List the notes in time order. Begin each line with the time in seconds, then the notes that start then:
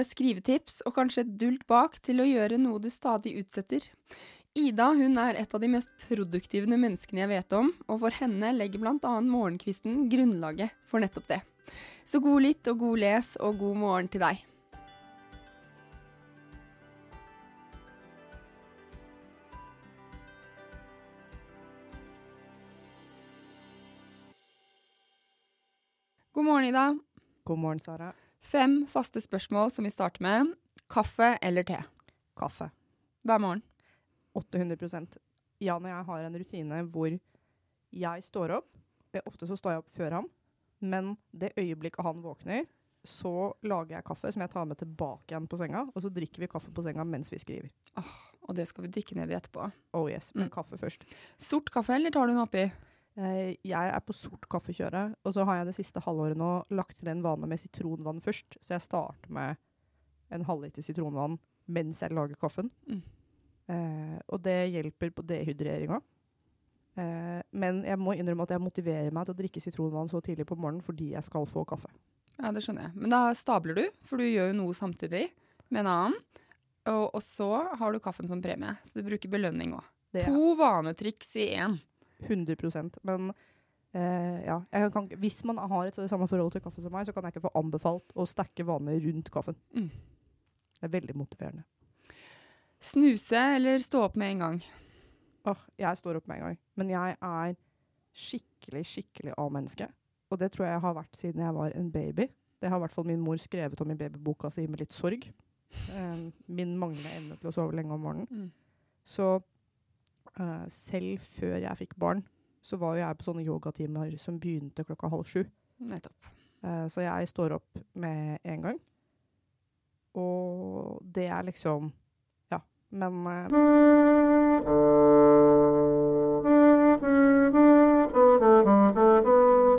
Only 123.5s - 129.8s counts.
123.50 D4
124.64 D3
126.42 D4
127.01 C#4
127.52 D4
128.13 B3
128.39 A3
128.64 G3
128.94 A3
129.23 B3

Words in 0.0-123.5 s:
skrivetips og kanskje et dult bak til å gjøre noe du stadig utsetter. Ida hun er et av de mest produktive menneskene jeg vet om, og for henne legger bl.a. morgenkvisten grunnlaget for nettopp det. Så god lytt og god les og god morgen til deg. God morgen, Ida. God morgen, Sara. Fem faste spørsmål som vi starter med. Kaffe eller te? Kaffe. Hver morgen. 800% Jan og jeg har en rutine hvor jeg står opp. Eh, Ofte så står jeg opp før ham, men det øyeblikket han våkner, så lager jeg kaffe som jeg tar med tilbake igjen på senga, og så drikker vi kaffe på senga mens vi skriver. Oh, og det skal vi dykke ned i etterpå. Oh yes, men Mm. kaffe først. Sort kaffe, eller tar du den oppi? Eh, Jeg er på sort kaffekjøret, og så har jeg det siste halvåret nå lagt til en vane med sitronvann først. Så jeg starter med en halvliter sitronvann mens jeg lager kaffen. Mm. Eh, og det hjelper på dehydreringa. Eh, men jeg må innrømme at jeg motiverer meg til å drikke sitronvann så tidlig på morgenen fordi jeg skal få kaffe. Ja, det skjønner jeg. Men da stabler du, for du gjør jo noe samtidig med en annen. Og, og så har du kaffen som premie, så du bruker belønning òg. To vanetriks i én. 100% Men eh, ja, kan, hvis man har et samme forhold til kaffe som meg, så kan jeg ikke få anbefalt å stakke vaner rundt kaffen. Mm. Det er veldig motiverende. Snuse eller stå opp med en gang? Åh, jeg står opp med en gang. Men jeg er skikkelig, skikkelig A-menneske. Og det tror jeg jeg har vært siden jeg var en baby. Det har i hvert fall min mor skrevet om i babyboka si med litt sorg. Um, min manglende evne til å sove lenge om morgenen. Mm. Så uh, selv før jeg fikk barn, så var jo jeg på sånne yogatimer som begynte klokka halv sju. Nettopp. Uh, så jeg står opp med en gang. Og det er liksom Ja. Men uh,